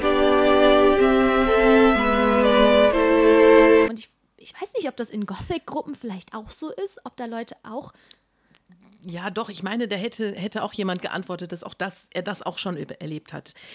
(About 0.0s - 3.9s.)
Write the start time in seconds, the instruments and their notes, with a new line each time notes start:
0.00 cello B3, viola D4, violin G4 D5
0.97 viola C4, cello C4, violin E5
1.46 violin A4
1.93 cello G#3, viola B3, violin B4
2.43 violin D5
2.91 cello A3, viola E4, violin A4 C5